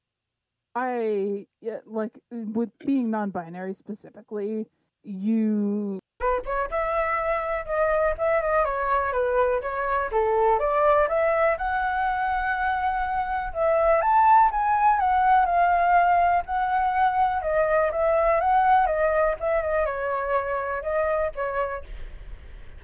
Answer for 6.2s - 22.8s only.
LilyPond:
\new Staff \with { instrumentName = "flute" } { \time 4/4 \tempo 4 = 123 b'8 cis''8 e''2 dis''4 | e''8 dis''8 cis''4 b'4 cis''4 | a'4 d''4 e''4 fis''4~ | fis''2. e''4 |
a''4 gis''4 fis''4 f''4~ | f''4 fis''2 dis''4 | e''4 fis''4 dis''4 e''8 dis''8 | cis''2 dis''4 cis''4 | }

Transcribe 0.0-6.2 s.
i like with being non-binary specifically you